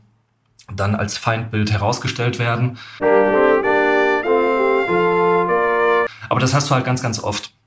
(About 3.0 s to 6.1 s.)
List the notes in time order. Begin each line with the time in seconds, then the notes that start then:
3.00 G3 A#3 D4 G4
3.30 A3 C4
3.60 A#3 D4 G4 D5
4.23 A3 C4 F4 F5
4.56 G4
4.86 F3 F4 A4
5.47 A#3 A#4 D5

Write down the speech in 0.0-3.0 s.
dann als Feindbild herausgestellt werden.